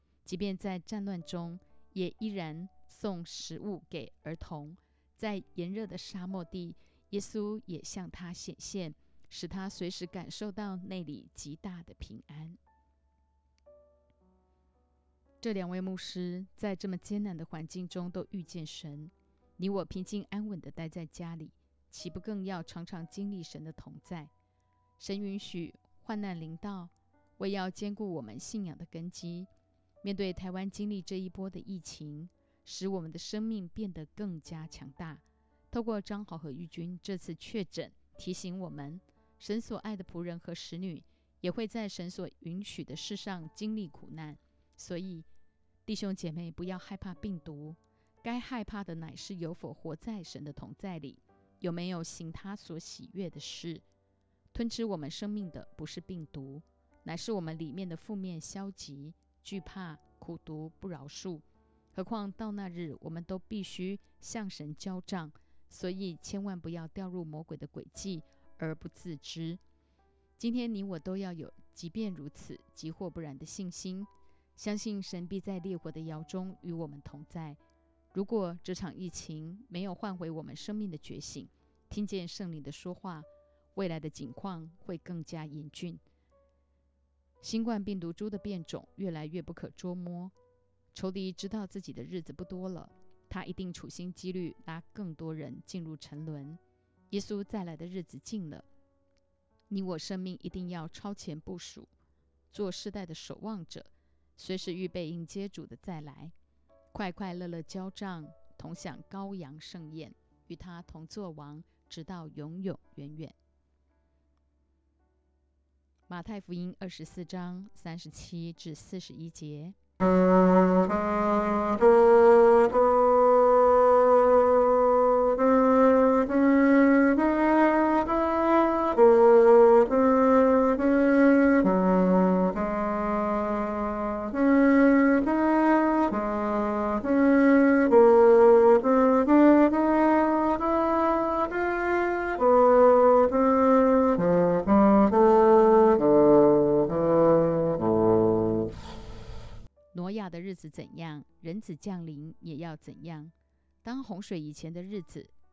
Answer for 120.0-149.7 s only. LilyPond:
\new Staff \with { instrumentName = "bassoon" } { \time 4/4 \tempo 4 = 67 fis4 gis4 ais4 b4~ | b2 c'4 cis'4 | dis'4 e'4 ais4 c'4 | cis'4 fis4 gis2 |
cis'4 dis'4 gis4 cis'4 | ais4 c'8 d'8 dis'4 e'4 | f'4 b4 c'4 f8 g8 | a4 d4 e4 a,4 | }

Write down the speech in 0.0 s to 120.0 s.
即便在战乱中，也依然送食物给儿童。在炎热的沙漠地，耶稣也向他显现。使他随时感受到内里极大的平安。这两位牧师在这么艰难的环境中都遇见神，你我平静安稳的待在家里，岂不更要常常经历神的同在？神允许患难临到，为要兼顾我们信仰的根基。面对台湾经历这一波的疫情，使我们的生命变得更加强大。透过张豪和玉君这次确诊，提醒我们。神所爱的仆人和使女也会在神所允许的事上经历苦难，所以弟兄姐妹不要害怕病毒，该害怕的乃是有否活在神的同在里，有没有行他所喜悦的事。吞吃我们生命的不是病毒，乃是我们里面的负面消极、惧怕、苦毒、不饶恕。何况到那日，我们都必须向神交账，所以千万不要掉入魔鬼的诡计。而不自知。今天你我都要有，即便如此，急或不然的信心，相信神必在烈火的窑中与我们同在。如果这场疫情没有唤回我们生命的觉醒，听见圣灵的说话，未来的景况会更加严峻。新冠病毒株的变种越来越不可捉摸，仇敌知道自己的日子不多了，他一定处心积虑拉更多人进入沉沦。耶稣再来的日子近了，你我生命一定要超前部署，做世代的守望者，随时预备迎接主的再来，快快乐乐交账，同享羔羊盛宴，与他同作王，直到永永远远。马太福音二十四章三十七至四十一节：